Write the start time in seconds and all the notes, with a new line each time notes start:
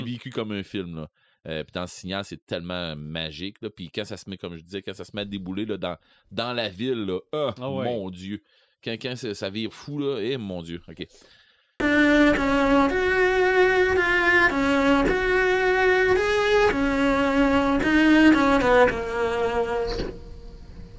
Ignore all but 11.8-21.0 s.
11.80 D4
12.36 C#4
12.89 F#4
13.96 F4
14.50 C#4
15.08 F#4
16.16 G#4
16.71 C#4
17.83 D#4
18.34 C#4
18.61 B3
18.89 A#3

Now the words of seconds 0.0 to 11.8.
vécu comme un film, là. Euh, puis dans le signal, c'est tellement magique, là. Puis quand ça se met, comme je disais, quand ça se met à débouler, là, dans, dans la ville, là, ah, Ah ouais. mon Dieu. Quand, quand ça, ça vire fou, là, eh, mon Dieu, OK.